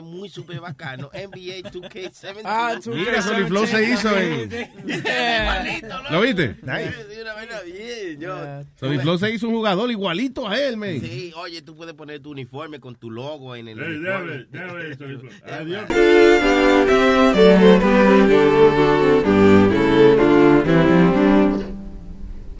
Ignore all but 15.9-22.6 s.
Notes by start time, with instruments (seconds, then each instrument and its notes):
15.90 cello D4, viola F4, violin A4 F5
16.40 cello B3, viola D4, violin G4
16.86 viola C4, cello C4, violin E5
17.33 cello F#3, viola A3, violin A4 D5
17.61 violin C5
17.78 cello G3, viola B3, violin G4 B4
18.04 viola C4
18.28 cello D3, viola D4, violin A4
18.50 viola A3
18.76 viola D4, violin F#4
18.99 viola C4
19.23 cello G2, viola B3, violin D4 G4
19.69 cello C#3, viola A3, violin E4 A4
20.16 cello D3, violin D4 F4
20.64 cello E3, viola G3, violin C4 E4
20.89 cello F3
21.12 cello G3, violin D4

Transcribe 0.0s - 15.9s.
muy súper bacano. NBA 2K17. Ah, Mira, Sony Flow se hizo en... ¿Lo viste? Sí, una vaina bien. Yo, Sony Flow se hizo un jugador igualito a él, man. Sí, oye, tú puedes poner tu uniforme con tu logo en el uniforme. déjame, déjame eso, hijo. Adiós,